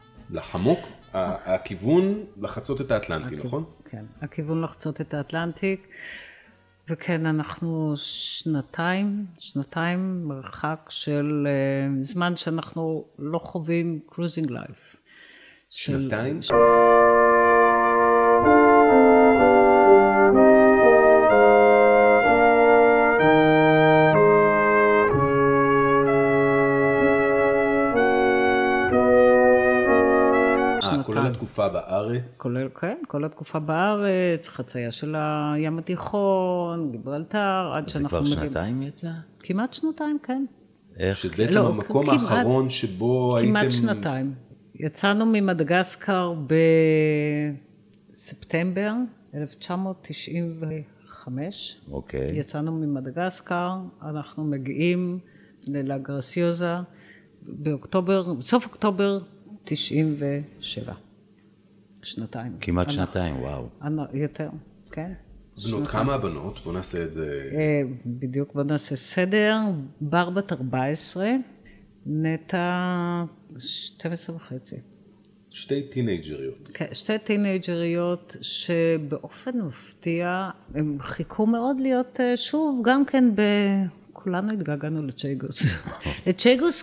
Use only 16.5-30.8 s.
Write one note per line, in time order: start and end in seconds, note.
16.50 18.42 A#3
16.50 18.87 F4
16.50 17.45 D5
16.50 18.42 D5
17.48 18.42 A#4
18.42 18.90 D4
18.42 19.37 A4
18.42 20.34 F5
18.87 19.37 C4
18.87 19.35 D#4
19.37 19.85 B3
19.37 20.33 D4
19.37 21.27 G4
19.85 20.31 G3
20.31 20.79 C4
20.31 22.22 D#4
20.31 21.30 D#5
20.82 21.29 A#3
21.28 22.24 G#3
21.28 22.22 C5
21.28 23.19 F5
22.22 23.19 A#3
22.22 23.16 D4
22.22 24.13 A#4
23.16 24.11 D#3
23.16 25.07 D#4
23.16 24.14 G5
24.11 25.07 G#3
24.11 27.95 G#4
24.11 25.09 C5
25.10 26.99 C#3
25.10 28.91 C#4
25.10 26.05 C#5
26.06 27.95 E5
26.99 27.91 C#4
27.91 28.87 A#3
27.91 30.81 F#4
27.91 28.91 F#5
28.90 29.86 B3
28.90 29.83 B3
28.90 30.32 D#5
29.83 30.81 A#3
29.83 30.78 C#4
30.32 30.56 E5
30.57 30.81 F#5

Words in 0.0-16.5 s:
לחמוק. הכיוון לחצות את האטלנטי, נכון? כן, הכיוון לחצות את האטלנטיק, וכן, אנחנו שנתיים, שנתיים מרחק של אה, זמן שאנחנו לא חווים cruising life. שנתיים?